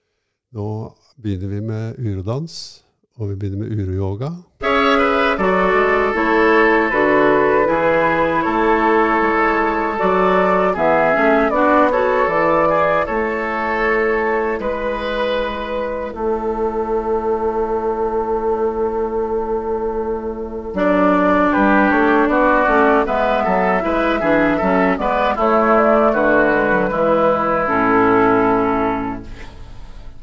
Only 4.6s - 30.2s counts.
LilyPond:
<<
  \new Staff \with { instrumentName = "flute" } { \time 4/4 \tempo 4 = 78 e''4 d''4 cis''4 b'4~ | b'4 cis''2 d''4 | e''4 d''8 cis''8 d''4 cis''4~ | cis''4 b'2 cis''4~ |
cis''1~ | cis''4 d''4 b'8 cis''8 d''4 | e''2~ e''8 d''8 cis''8 d''8 | b'2 a'2 | }
  \new Staff \with { instrumentName = "oboe" } { \time 4/4 cis''8 b'8 a'2. | gis'4 a'2. | gis'4 fis'8 a'4 gis'8 a'4~ | a'4 b'2 a'4~ |
a'1~ | a'2 g'4 fis'4 | b'8 a'8 b'8 gis'8 a'8 b'8 e'4 | fis'4 e'2. | }
  \new Staff \with { instrumentName = "clarinet" } { \time 4/4 gis'4 fis'4 e'4 fis'4 | e'2. fis'4 | b8 cis'8 d'8 fis'8 e'2~ | e'1~ |
e'1~ | e'4 d'2~ d'8 cis'8 | b4 e'8 d'8 cis'8 b8 a4~ | a8 gis16 fis16 gis4 cis'2 | }
  \new Staff \with { instrumentName = "bassoon" } { \time 4/4 cis'4 fis8 gis8 a4 d4 | e4 a4 gis4 fis4 | e8 a8 b4 e4 a4~ | a4 gis2 a4~ |
a1~ | a4 fis4 g8 a8 b8 a8 | gis8 fis8 gis8 e8 fis8 gis8 a4 | d4 e4 a,2 | }
>>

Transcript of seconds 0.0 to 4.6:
Nå begynner vi med urodans, og vi begynner med uroyoga.